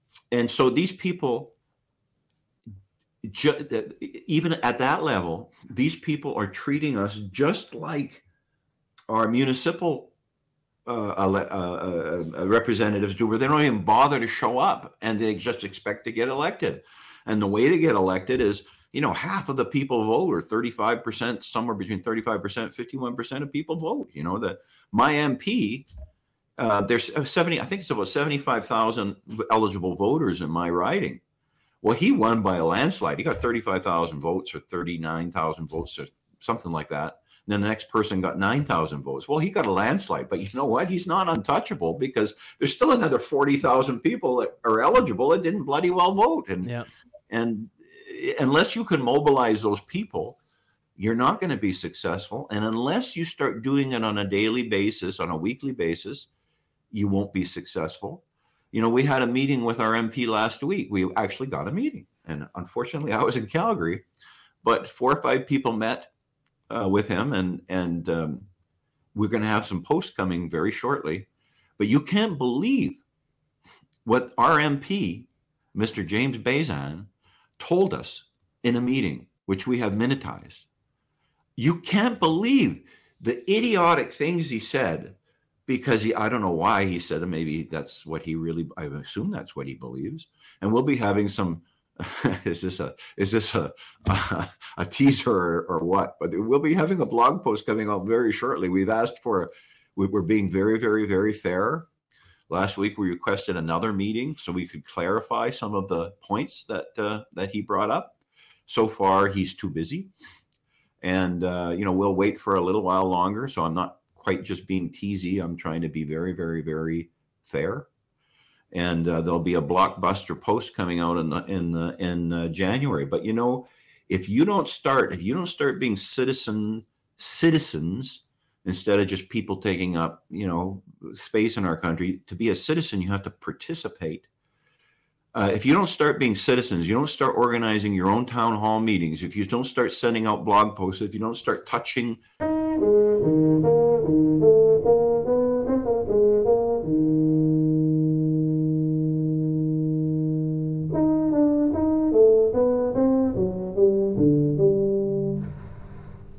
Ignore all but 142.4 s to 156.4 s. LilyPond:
\new Staff \with { instrumentName = "tuba" } { \time 4/4 \tempo 4 = 148 dis'4 gis4 dis4 ais4 | dis4 a4 ais4 b4 | c'8 ais8 gis4 ais4 dis4~ | dis1~ |
dis1~ | dis4 dis'4 d'4 dis'4 | a4 b4 c'4 fis4 | g4 d4 g2 | }